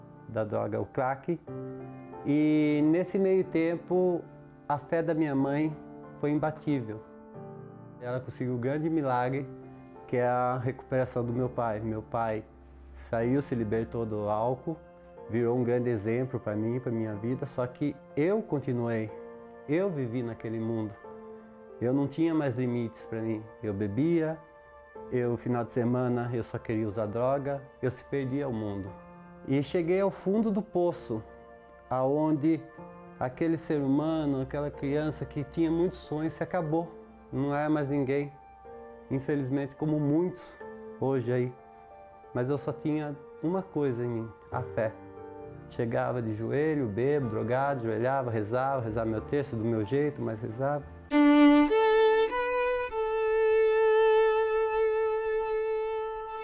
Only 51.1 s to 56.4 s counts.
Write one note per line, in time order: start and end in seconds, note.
51.11 51.69 D4
51.69 52.28 A4
52.30 52.89 B4
52.89 56.44 A4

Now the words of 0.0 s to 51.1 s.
da droga, o crack. E nesse meio tempo, a fé da minha mãe foi imbatível. Ela conseguiu um grande milagre, que é a recuperação do meu pai. Meu pai saiu, se libertou do álcool, virou um grande exemplo para mim, para minha vida, só que eu continuei. Eu vivi naquele mundo. Eu não tinha mais limites para mim. Eu bebia, eu final de semana eu só queria usar droga, eu se perdia ao mundo. E cheguei ao fundo do poço, aonde aquele ser humano, aquela criança que tinha muitos sonhos se acabou. Não era mais ninguém. Infelizmente, como muitos hoje aí. Mas eu só tinha uma coisa em mim, a fé. Chegava de joelho, bebo, drogado, joelhava, rezava, rezava meu texto do meu jeito, mas rezava.